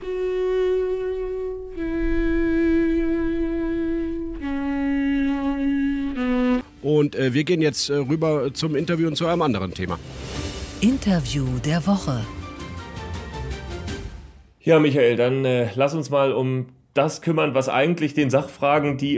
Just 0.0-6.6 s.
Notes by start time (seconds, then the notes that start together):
0.02 F#4
1.76 E4
4.40 C#4
6.15 B3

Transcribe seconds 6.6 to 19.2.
Und äh, wir gehen jetzt äh, rüber zum Interview und zu einem anderen Thema. Interview der Woche. Ja, Michael, dann äh, lass uns mal um das kümmern, was eigentlich den Sachfragen, die